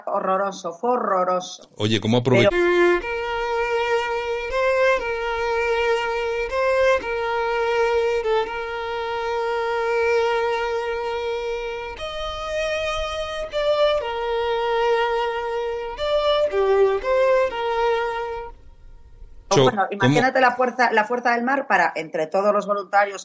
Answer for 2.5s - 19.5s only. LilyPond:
\new Staff \with { instrumentName = "violin" } { \time 4/4 \tempo 4 = 120 f'4 ais'2. | c''4 ais'2. | c''4 ais'2~ ais'8 a'8 | ais'1~ |
ais'2. dis''4~ | dis''2 d''4 ais'4~ | ais'2. d''4 | g'4 c''4 ais'2 | }